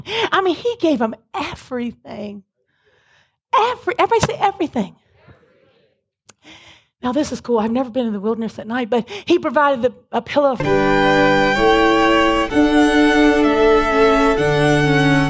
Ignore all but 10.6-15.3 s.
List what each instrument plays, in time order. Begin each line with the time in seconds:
10.60 tuba G3, viola D4, violin B4 G5
11.54 tuba A3, viola E4, violin C#5
12.49 viola D4, tuba D4, violin A4 F#5
13.43 tuba A3, violin E5
13.89 viola C#4
14.36 tuba D3, viola D4, violin F#5
14.83 viola C#4